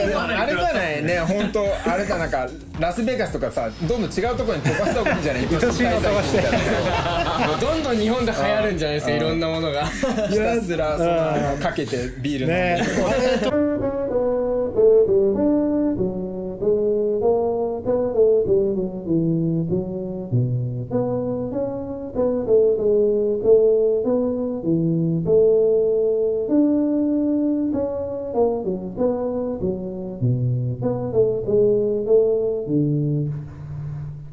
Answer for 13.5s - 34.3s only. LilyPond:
\new Staff \with { instrumentName = "tuba" } { \time 4/4 \tempo 4 = 97 d'8 cis'8 b4 a8 g8 d'4 | fis4 gis4 ais4 b8 a8 | g8 fis8 e4 fis4 b,4 | b4 cis'4 b8 a8 gis4 |
a4 b4 e4 a4~ | a4 d'2 cis'4 | ais8 fis8 b4 fis4 b,4 | b8 a8 gis4 a4 d4 | }